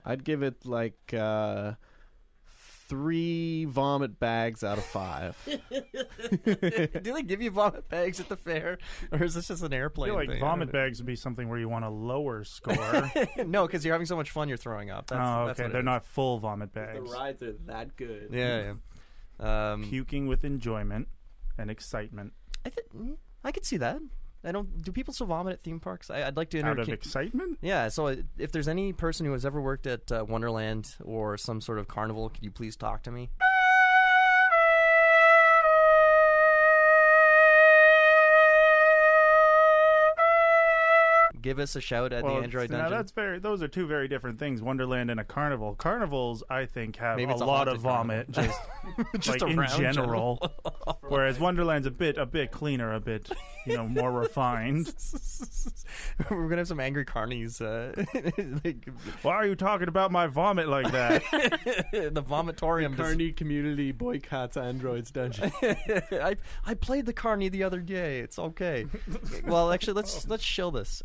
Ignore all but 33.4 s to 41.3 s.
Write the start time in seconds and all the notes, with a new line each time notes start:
33.40 F#5
34.51 E5
35.62 D#5
40.17 E5